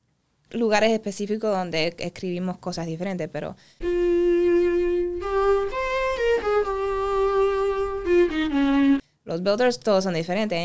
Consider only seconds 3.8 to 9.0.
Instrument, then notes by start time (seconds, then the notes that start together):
viola
3.82 F4
5.21 G4
5.71 C5
6.17 A#4
6.41 G#4
6.65 G4
8.05 F4
8.29 D#4
8.50 C#4